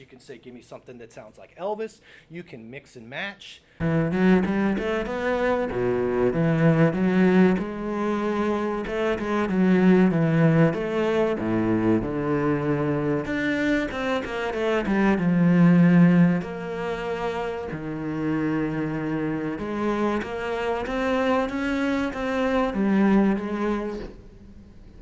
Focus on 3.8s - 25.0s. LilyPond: \new Staff \with { instrumentName = "cello" } { \time 4/4 \tempo 4 = 95 e8 fis8 g8 a8 b4 b,4 | e4 fis4 gis2 | a8 gis8 fis4 e4 a4 | a,4 d2 d'4 |
c'8 ais8 a8 g8 f2 | ais2 dis2~ | dis4 gis4 ais4 c'4 | cis'4 c'4 g4 gis4 | }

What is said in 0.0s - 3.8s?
You can say give me something that sounds like elvis. You can mix and match